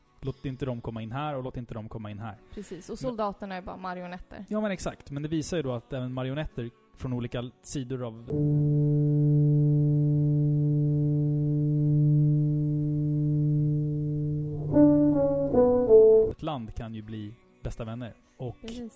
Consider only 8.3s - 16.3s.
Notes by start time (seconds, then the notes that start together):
8.30 D3
14.73 D4
15.11 C#4
15.53 B3
15.87 A3